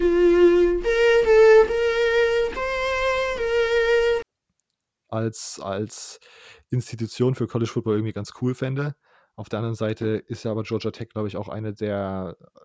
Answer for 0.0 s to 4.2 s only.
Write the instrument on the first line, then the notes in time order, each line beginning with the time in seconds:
viola
0.00 F4
0.84 A#4
1.24 A4
1.67 A#4
2.55 C5
3.37 A#4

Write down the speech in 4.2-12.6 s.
als, als Institution für College Football irgendwie ganz cool fände. Auf der anderen Seite ist ja aber Georgia Tech, glaube ich, auch eine der,